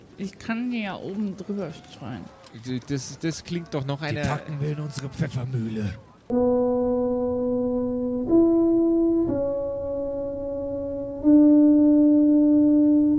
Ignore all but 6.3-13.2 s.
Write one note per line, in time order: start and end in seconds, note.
6.30 8.27 B3
8.29 9.27 E4
9.28 11.22 C#4
11.22 13.18 D4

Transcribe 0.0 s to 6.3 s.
ich kann die ja oben drüber streuen. Das, das klingt doch noch Die einer. packen wir in unsere Pfeffermühle.